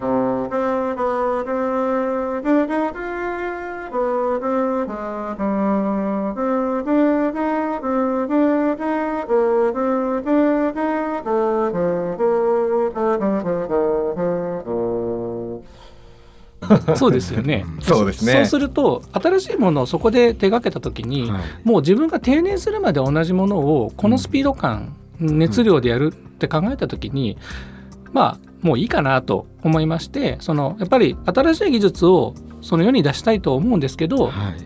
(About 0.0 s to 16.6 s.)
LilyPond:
\new Staff \with { instrumentName = "bassoon" } { \time 4/4 \tempo 4 = 123 c4 c'4 b4 c'4~ | c'4 d'8 dis'8 f'2 | b4 c'4 gis4 g4~ | g4 c'4 d'4 dis'4 |
c'4 d'4 dis'4 ais4 | c'4 d'4 dis'4 a4 | f4 ais4. a8 g8 f8 | dis4 f4 ais,2 | }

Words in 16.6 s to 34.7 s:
そうですよね。そうですね。そうすると新しいものをそこで手がけた時に、はい。もう自分が定年するまで同じものをこのスピード感、熱量でやるって考えた時に、まあもういいかなと思いましてそのやっぱり新しい技術をその世に出したいと思うんですけど、はい。